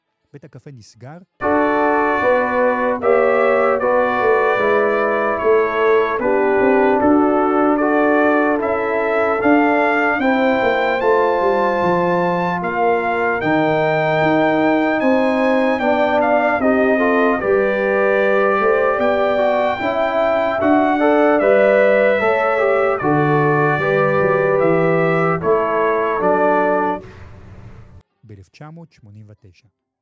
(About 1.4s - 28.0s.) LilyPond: <<
  \new Staff \with { instrumentName = "trumpet" } { \time 4/4 \tempo 4 = 75 d''2 e''4 d''4~ | d''4 cis''4 b'4 a'4 | d''4 e''4 f''4 g''4 | a''2 f''4 g''4~ |
g''4 gis''4 g''8 f''8 dis''4 | d''2 g''2 | fis''4 e''2 d''4~ | d''4 e''4 cis''4 d''4 | }
  \new Staff \with { instrumentName = "horn" } { \time 4/4 a'4 b'4 cis''4 b'4~ | b'4 a'4 g'4 fis'4 | a'2. c''4~ | c''2 ais'2~ |
ais'4 c''4 d''4 g'8 a'8 | b'4. c''8 d''4 e''4~ | e''8 d''4. cis''4 a'4 | b'2 a'2 | }
  \new Staff \with { instrumentName = "trombone" } { \time 4/4 fis'2 g'4 fis'4 | e'2 d'2 | fis'4 e'4 d'4 e'4 | f'2. dis'4~ |
dis'2 d'4 dis'8 f'8 | g'2~ g'8 fis'8 e'4 | fis'8 a'8 b'4 a'8 g'8 fis'4 | g'2 e'4 d'4 | }
  \new Staff \with { instrumentName = "tuba" } { \time 4/4 d'4 b4 ais4 b8 a8 | gis4 a4 b8 c'8 d'4~ | d'4 cis'4 d'4 c'8 ais8 | a8 g8 f4 ais4 dis4 |
dis'4 c'4 b4 c'4 | g4. a8 b4 cis'4 | d'4 g4 a4 d4 | g8 fis8 e4 a4 fis4 | }
>>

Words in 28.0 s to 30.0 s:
ב-1989.